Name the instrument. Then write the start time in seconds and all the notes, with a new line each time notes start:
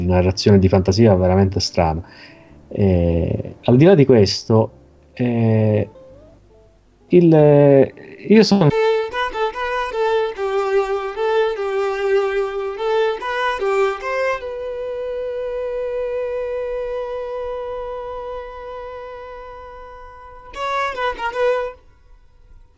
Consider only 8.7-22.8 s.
violin
8.70 A4
9.11 B4
9.33 A4
9.53 B4
9.91 A4
10.36 G4
11.15 A4
11.56 G4
12.77 A4
13.20 B4
13.59 G4
14.01 C5
14.40 B4
20.54 C#5
20.94 B4
21.17 A#4
21.33 B4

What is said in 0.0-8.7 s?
narrazione di fantasia veramente strana, eh, al di là di questo, eh, il, io sono